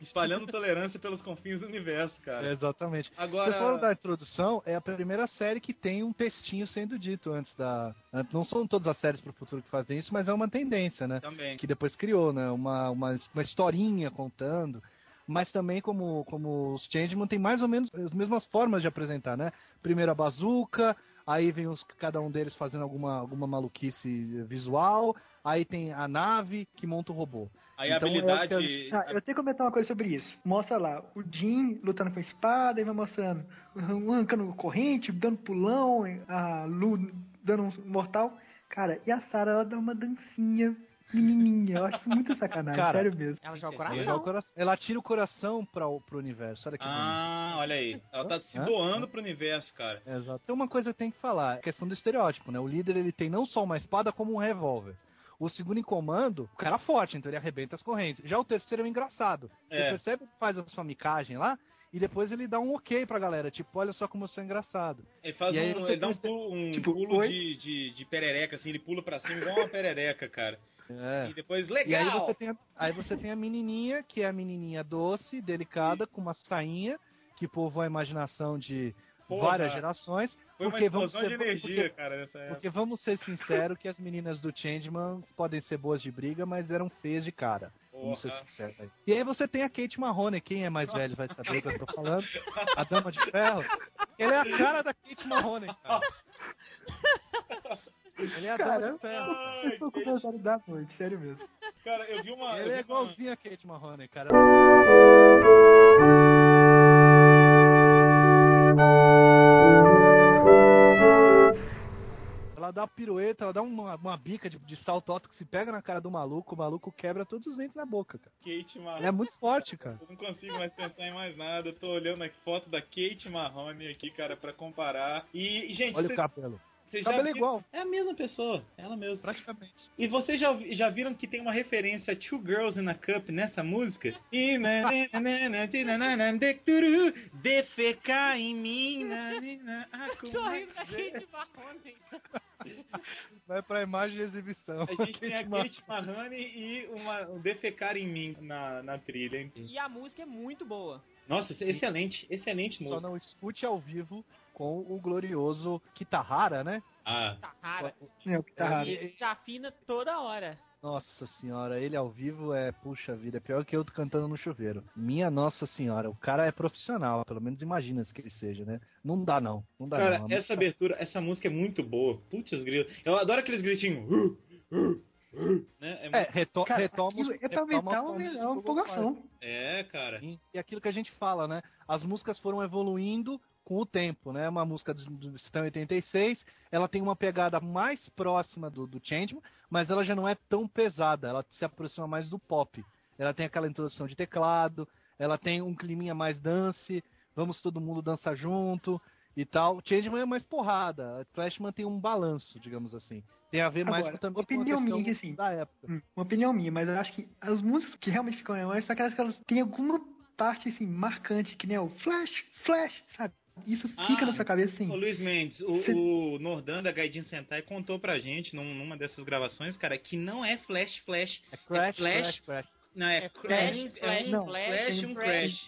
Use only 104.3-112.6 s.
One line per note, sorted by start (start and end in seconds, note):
104.30 104.85 B3
104.30 104.85 D4
104.30 104.87 F#4
104.30 105.43 D5
104.85 105.41 G#3
104.85 105.40 B3
104.85 105.44 E4
105.40 105.97 A3
105.40 105.96 E4
105.40 108.21 A4
105.40 105.98 C#5
105.97 109.58 D3
105.97 108.76 F#4
105.97 108.76 D5
108.21 108.76 F#4
108.76 110.97 D4
108.76 110.41 A4
108.76 109.84 F#5
109.61 109.87 E3
109.84 110.42 F#3
109.84 110.39 D5
110.41 110.99 G3
110.41 110.97 B4
110.41 111.57 E5
110.97 111.54 A3
110.97 111.52 C#4
110.97 111.25 A4
111.25 111.53 G4